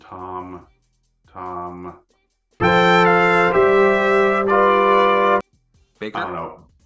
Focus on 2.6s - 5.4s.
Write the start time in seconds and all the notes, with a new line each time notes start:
2.60 F3 A4 C5 G5
3.05 F5
3.51 G3 G4 E5
4.47 F4 B4 D5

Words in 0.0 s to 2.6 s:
Tom, Tom